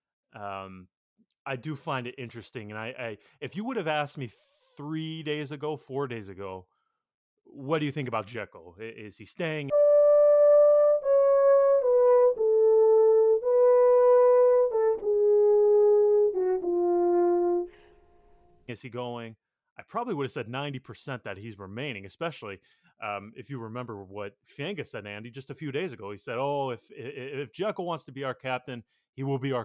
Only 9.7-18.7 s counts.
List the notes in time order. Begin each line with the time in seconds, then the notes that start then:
9.70 D5
11.02 C#5
11.82 B4
12.37 A4
13.42 B4
14.71 A4
15.02 G#4
16.33 F#4
16.62 F4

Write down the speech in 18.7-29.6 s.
Is he going? I probably would have said 90% that he's remaining, especially um, if you remember what Fienga said, Andy, just a few days ago. He said, Oh, if, if Dzeko wants to be our captain, he will be our